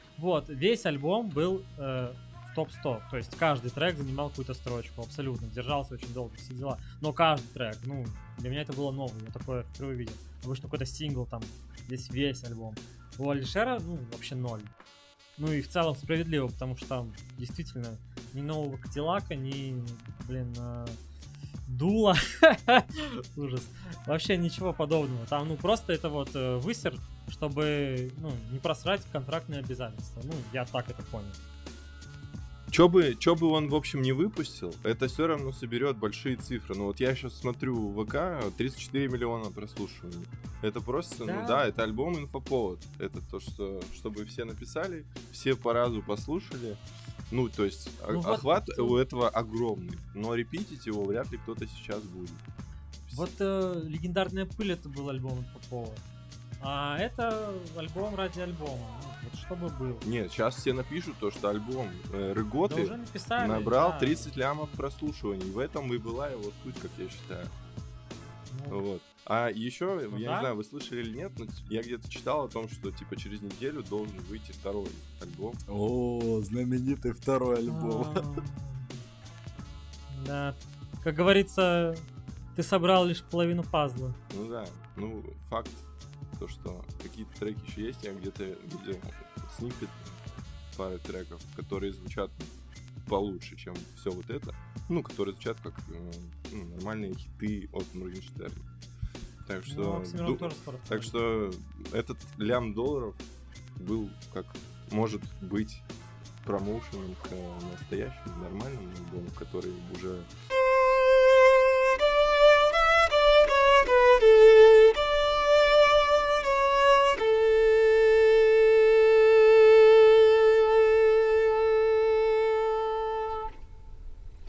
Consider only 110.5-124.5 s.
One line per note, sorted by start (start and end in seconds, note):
110.50 111.98 C5
111.99 112.72 D5
112.72 113.09 E5
113.10 113.47 D5
113.48 113.85 C#5
113.87 114.20 B4
114.20 114.94 A4
114.95 116.43 D5
116.43 117.17 C#5
117.19 123.48 A4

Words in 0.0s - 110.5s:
Вот, весь альбом был э, в топ-100, то есть каждый трек занимал какую-то строчку, абсолютно, держался очень долго, все дела. Но каждый трек, ну, для меня это было новое, я такое впервые видел. Вышел какой-то сингл там, здесь весь альбом. У Алишера, ну, вообще ноль. Ну и в целом справедливо, потому что там действительно ни нового Кадиллака, ни, блин, э, дула. Ужас. Вообще ничего подобного. Там, ну, просто это вот э, высер, чтобы, ну, не просрать контрактные обязательства. Ну, я так это понял. Чё бы, чё бы он, в общем, не выпустил, это все равно соберет большие цифры. Ну вот я сейчас смотрю в ВК, 34 миллиона прослушиваний. Это просто, Да. ну да, это альбом инфоповод. Это то, что, чтобы все написали, все по разу послушали. Ну, то есть о- Ну вот охват тут- у этого огромный. Но репитить его вряд ли кто-то сейчас будет. Вот э, легендарная пыль это был альбом Попова. А это альбом ради альбома. Ну, вот чтобы был. Нет, сейчас все напишут то, что альбом э, Да Рыготы уже написали. набрал да. 30 лямов прослушиваний. В этом и была его суть, как я считаю. Ну, Вот. А еще, Ну я да. не знаю, вы слышали или нет, но я где-то читал о том, что типа через неделю должен выйти второй альбом. О, знаменитый второй альбом. а, Да. Как говорится, ты собрал лишь половину пазла. Ну да, ну факт, то что какие-то треки еще есть, я где-то видел снипет пары треков, которые звучат получше, чем все вот это. Ну, которые звучат как э, ну, нормальные хиты от Моргенштерна. Так что, Ну, ду- тоже так что этот лям долларов был как может быть промоушеном к настоящему нормальному альбому, который уже